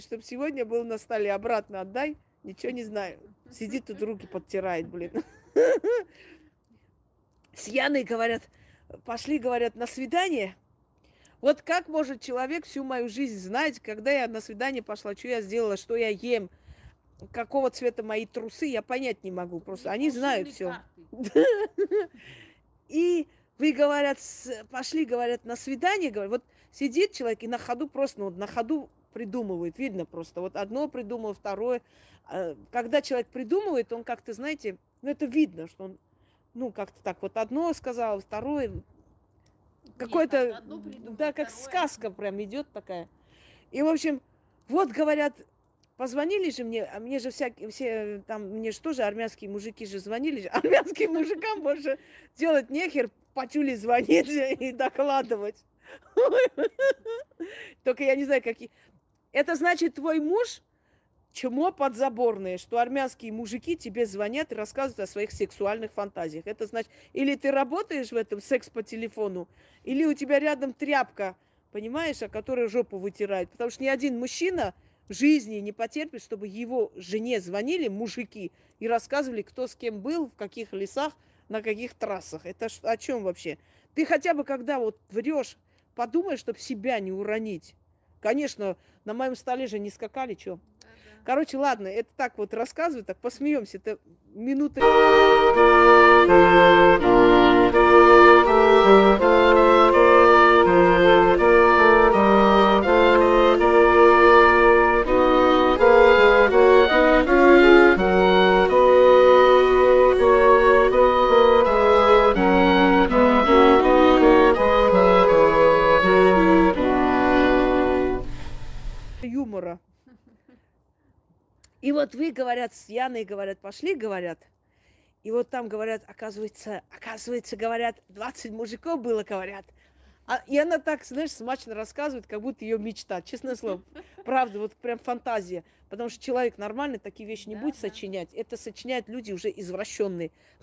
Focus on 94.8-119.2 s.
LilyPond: <<
  \new Staff \with { instrumentName = "oboe" } { \time 4/4 \tempo 4 = 82 dis''4 d''4 c''4 ais'4 | d''4 e''4 f''8 e''8 d''4 | c''4 d''4 dis''4 f''8 dis''8 | d''2 dis''4 f''4 |
fis''4 f''4 fis''4 dis''4~ | dis''4 cis''4 dis''4 e''4 | fis''4 e''4 dis''8 cis''8 dis''8 e''8 | cis''2 b'2 | }
  \new Staff \with { instrumentName = "saxophone" } { \time 4/4 ais'2 a'4 f'4 | ais'2 c''4. ais'8~ | ais'8 a'8 ais'2 c''4 | ais'2 fis'4 b'4 |
cis''8 dis''8 cis''8 gis'8 ais'4 b'4~ | b'4 cis''4 b'2 | ais'4 b'8 fis'4. b'4~ | b'4 ais'4 fis'2 | }
  \new Staff \with { instrumentName = "viola" } { \time 4/4 g'4 f'2 d'4 | f'4 g'4 f'2~ | f'2 g'4 f'4~ | f'2 dis'4 gis'4 |
fis'8 dis'8 f'4 fis'2~ | fis'2. gis'4 | cis'4 b8 cis'8 dis'4 gis'4~ | gis'4 fis'8 e'8 d'2 | }
  \new Staff \with { instrumentName = "bassoon" } { \time 4/4 dis4 ais4 f4 ais,4 | ais4 a8 g8 a4 ais4 | f4 ais8 a8 g4 a4 | ais2 b4 ais8 gis8 |
ais8 b8 cis'4 fis4 b4~ | b4 ais4 b8 ais8 gis4 | fis4 gis8 ais8 b8 ais8 gis8 fis8 | e4 fis4 b,2 | }
>>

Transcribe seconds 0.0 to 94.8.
чтобы сегодня был на столе, обратно отдай. Ничего не знаю. Сидит тут руки подтирает, блин. С Яной говорят, пошли, говорят, на свидание. Вот как может человек всю мою жизнь знать, когда я на свидание пошла, что я сделала, что я ем, какого цвета мои трусы, я понять не могу. Просто они знают все. И вы, говорят, пошли, говорят, на свидание, говорят, вот сидит человек и на ходу просто, ну, на ходу придумывает, видно просто. Вот одно придумал, второе. А, Когда человек придумывает, он как-то, знаете, ну, это видно, что он, ну, как-то так вот одно сказал, второе. Какое-то, да, как второе. сказка прям идет такая. И, в общем, вот, говорят, позвонили же мне, а мне же всякие, все там, мне же тоже армянские мужики же звонили, армянским мужикам больше делать нехер, Патюли звонить и докладывать. Только я не знаю, какие... Это значит, твой муж чмо подзаборное, что армянские мужики тебе звонят и рассказывают о своих сексуальных фантазиях. Это значит, или ты работаешь в этом секс по телефону, или у тебя рядом тряпка, понимаешь, о которой жопу вытирает. Потому что ни один мужчина в жизни не потерпит, чтобы его жене звонили мужики и рассказывали, кто с кем был, в каких лесах, на каких трассах. Это о чем вообще? Ты хотя бы, когда вот врешь, подумай, чтобы себя не уронить. Конечно, на моем столе же не скакали, что? Короче, ладно, это так вот рассказываю, так посмеемся, это минута